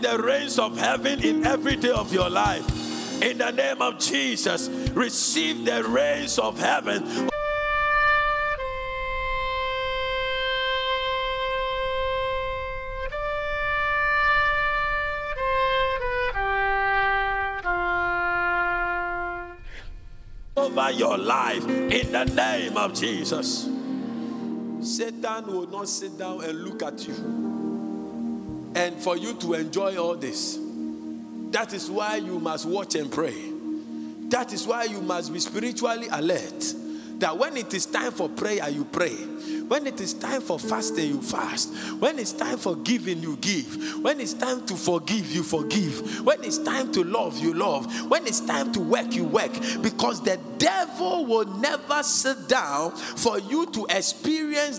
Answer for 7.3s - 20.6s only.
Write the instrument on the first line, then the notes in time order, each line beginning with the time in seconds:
oboe
7.30 D5
8.57 C5
13.11 D5
15.36 C5
15.99 B4
16.33 G4
17.63 F4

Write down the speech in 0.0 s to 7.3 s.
the rains of heaven in every day of your life. In the name of Jesus, receive the rains of heaven